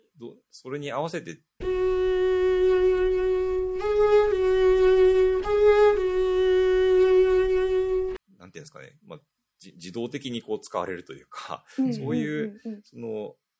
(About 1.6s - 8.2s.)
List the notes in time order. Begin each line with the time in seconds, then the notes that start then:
1.62 F#4
3.80 G#4
4.31 F#4
5.43 G#4
5.96 F#4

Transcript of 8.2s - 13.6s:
なんていうんですかね、まあ、じ自動的にこう使われるというか、うんそういううん。うんその、